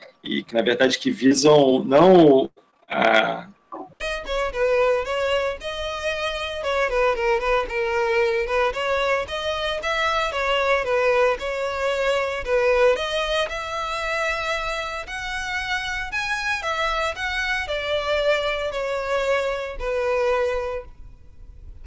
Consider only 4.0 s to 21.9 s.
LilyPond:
\new Staff \with { instrumentName = "violin" } { \time 4/4 \tempo 4 = 114 dis''8 cis''8 b'4 cis''4 dis''4~ | dis''4 cis''8 b'8 ais'8 b'8 ais'4~ | ais'8 b'8 cis''4 dis''4 e''4 | cis''4 b'4 cis''2 |
b'4 dis''4 e''2~ | e''4 fis''2 gis''4 | e''4 fis''4 d''2 | cis''2 b'2 | }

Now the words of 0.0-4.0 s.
e que na verdade que visam não a